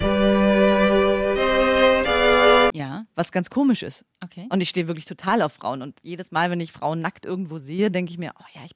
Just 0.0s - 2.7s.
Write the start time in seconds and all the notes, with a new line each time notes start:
0.00 G3 G4 B4 D5
1.35 C4 C5 D#5
2.03 B3 G#4 D5 F5